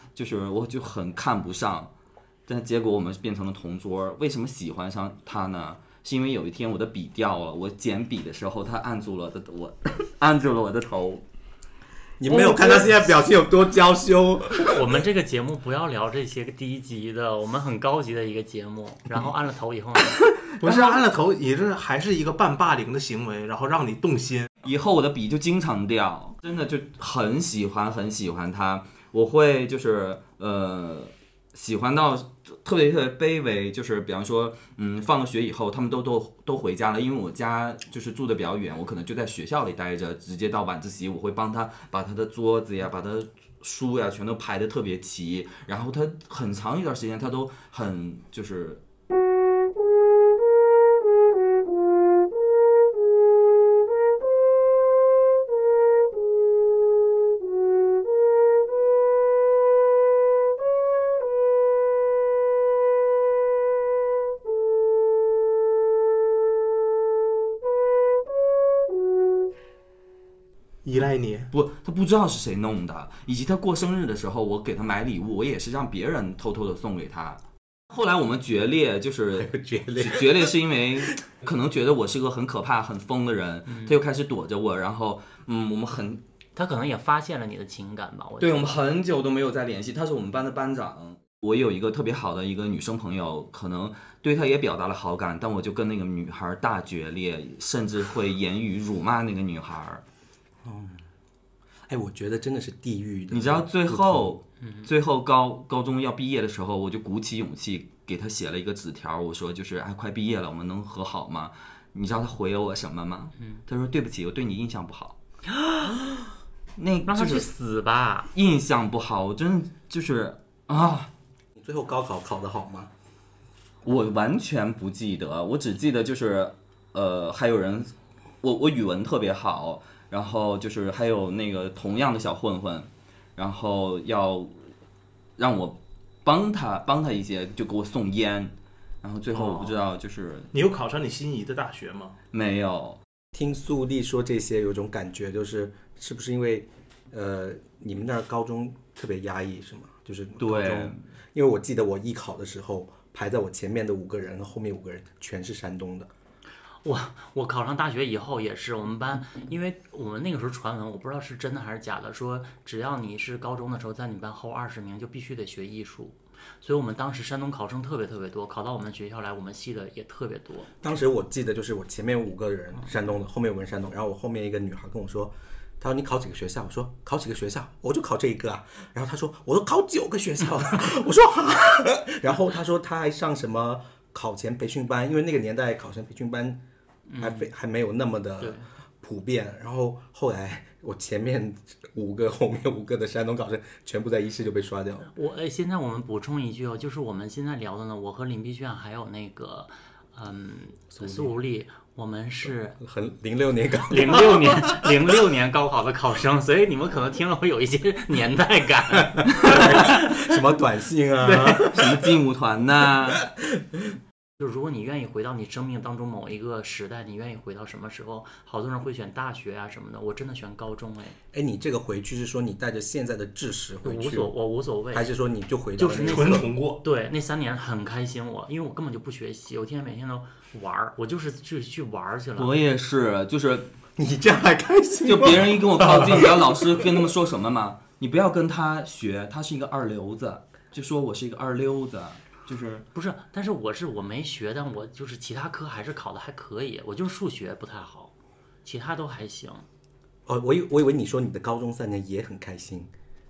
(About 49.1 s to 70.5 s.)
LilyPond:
\new Staff \with { instrumentName = "horn" } { \time 4/4 \tempo 4 = 94 fis'4 gis'4 ais'4 gis'8 fis'8 | f'4 ais'4 gis'4. ais'8 | c''2 ais'4 gis'4~ | gis'4 fis'4 ais'4 b'4~ |
b'2 cis''4 b'4~ | b'1 | a'1~ | a'4 b'4 cis''4 fis'4 | }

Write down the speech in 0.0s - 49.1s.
就是我就很看不上。但结果我们变成了同桌，为什么喜欢上他呢？是因为有一天我的笔掉了，我捡笔的时候，他按住了我的我，按住了我的头。你没有看他现在表情有多娇羞？我们这个节目不要聊这些低级的，我们很高级的一个节目。然后按了头以后呢，不是按了头，也是还是一个半霸凌的行为，然后让你动心。以后我的笔就经常掉，真的就很喜欢很喜欢它，我会就是呃喜欢到特别特别卑微，就是比方说嗯放了学以后，他们都都都回家了，因为我家就是住的比较远，我可能就在学校里待着，直接到晚自习，我会帮他把他的桌子呀，把他的书呀全都排的特别齐，然后他很长一段时间他都很就是。